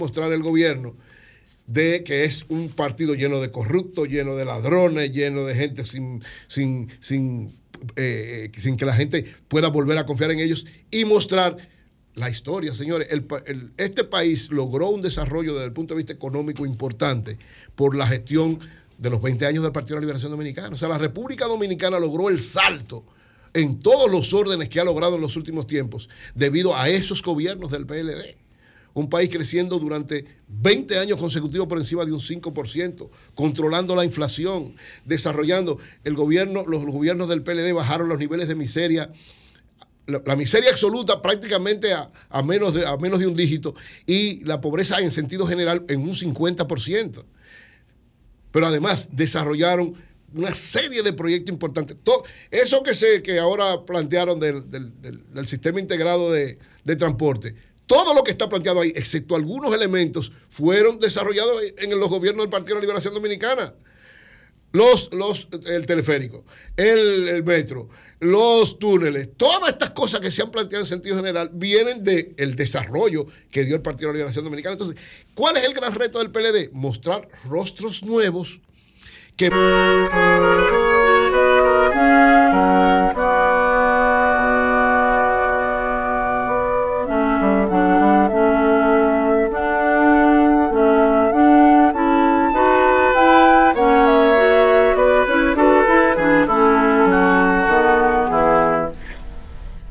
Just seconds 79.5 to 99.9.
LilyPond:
<<
  \new Staff \with { instrumentName = "flute" } { \time 4/4 \tempo 4 = 99 cis''2. dis''4 | f''4 fis''4 d''2~ | d''1~ | d''8 e''4 fis''4 e''4.~ |
e''8 fis''2 e''4 fis''8~ | fis''8 a''2 g''4 fis''8 | e''4. d''8 cis''8 b'4. | a'2. gis'4 | }
  \new Staff \with { instrumentName = "oboe" } { \time 4/4 ais'4 gis'8 ais'16 b'16 cis''4 b'8 ais'8 | gis'4 ais'4 fis'2~ | fis'1~ | fis'8 a'2.~ a'8~ |
a'1~ | a'4. b'2 cis''8~ | cis''4. b'4 a'4 gis'8 | e'4 fis'2 e'4 | }
  \new Staff \with { instrumentName = "clarinet" } { \time 4/4 fis'4 gis'4. fis'4. | cis'2 b2~ | b1~ | b8 cis'4 d'4 cis'4.~ |
cis'8 d'2 cis'4 d'8~ | d'8 e'4 fis'4 e'4 cis'8~ | cis'8 fis'4. e'8 fis'8 e'8 d'8 | cis'2 b2 | }
  \new Staff \with { instrumentName = "bassoon" } { \time 4/4 fis4 f4 ais4 b4 | cis'4 fis4 b2 | b,2.~ b,8 b8~ | b8 a8 g8 fis8 g8 a4.~ |
a8 d'2 a4 d'8~ | d'8 cis'4 dis'4 e'4 ais8~ | ais4. b8 cis'8 d'8 e'8 e8 | a4 fis4 dis4 e4 | }
>>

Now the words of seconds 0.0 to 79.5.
mostrar el gobierno de que es un partido lleno de corruptos, lleno de ladrones, lleno de gente sin, sin, sin eh, sin que la gente pueda volver a confiar en ellos y mostrar la historia, señores. Este país logró un desarrollo desde el punto de vista económico importante por la gestión de los 20 años del Partido de la Liberación Dominicana. O sea, la República Dominicana logró el salto en todos los órdenes que ha logrado en los últimos tiempos debido a esos gobiernos del PLD. Un país creciendo durante 20 años consecutivos por encima de un 5%, controlando la inflación, desarrollando el gobierno, los, gobiernos del PLD bajaron los niveles de miseria la, miseria absoluta prácticamente a, a menos de, a menos de un dígito y la pobreza en sentido general en un 50%. Pero además desarrollaron una serie de proyectos importantes. To- eso que, se, que ahora plantearon del, del- del- del sistema integrado de, de transporte, todo lo que está planteado ahí, excepto algunos elementos, fueron desarrollados en los gobiernos del Partido de la Liberación Dominicana los, los, el teleférico, el, el metro, los túneles, todas estas cosas que se han planteado en sentido general vienen del desarrollo que dio el Partido de la Liberación Dominicana. Entonces, ¿cuál es el gran reto del PLD? Mostrar rostros nuevos que